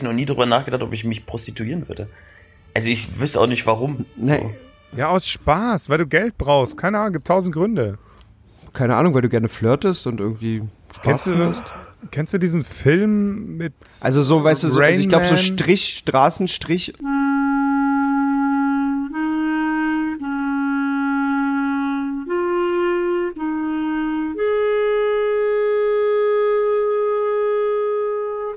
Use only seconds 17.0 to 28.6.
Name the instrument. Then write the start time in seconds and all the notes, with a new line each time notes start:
clarinet
17.00 C#4
19.10 D#4
20.19 C#4
22.26 F4
23.35 D#4
24.34 G#4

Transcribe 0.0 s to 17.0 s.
noch nie drüber nachgedacht, ob ich mich prostituieren würde. Also ich wüsste auch nicht warum. Nee. Ja, aus Spaß, weil du Geld brauchst. Keine Ahnung, gibt tausend Gründe. Keine Ahnung, weil du gerne flirtest und irgendwie Spaß Kennst du, hast. kennst du diesen Film mit. Also so, weißt du, so, also ich glaube so? Strich, Straßenstrich,